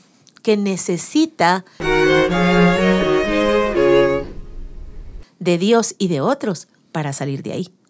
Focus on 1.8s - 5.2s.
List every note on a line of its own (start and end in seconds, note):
1.80 2.28 D#3
1.80 2.30 F#4
1.80 2.06 A#4
1.80 2.29 F#5
2.06 2.29 C5
2.29 2.75 F3
2.29 2.77 G#4
2.29 3.26 C#5
2.29 2.79 F5
2.75 2.99 F#3
2.75 3.00 A#4
2.75 3.75 D#5
3.00 3.24 D#3
3.00 3.24 F#4
3.24 3.72 G#3
3.24 3.49 D#4
3.24 3.74 C5
3.49 3.62 G#4
3.66 3.72 F#4
3.72 4.23 C#3
3.72 4.21 F4
3.72 4.22 G#4
3.72 4.23 C#5